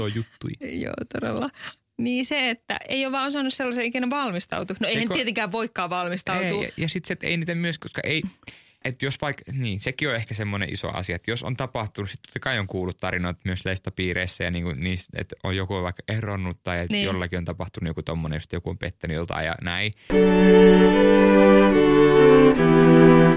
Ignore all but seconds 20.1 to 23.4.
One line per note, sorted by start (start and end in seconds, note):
20.10 20.92 F#3
20.10 22.15 D4
20.10 21.32 A4
20.10 20.92 A4
20.92 21.74 G3
20.92 21.73 B4
21.32 21.71 G4
21.71 22.56 D3
21.71 22.53 F#4
21.71 22.55 A4
22.17 22.55 C4
22.55 23.37 E3
22.55 23.37 B3
22.55 23.37 E4
22.55 23.37 G4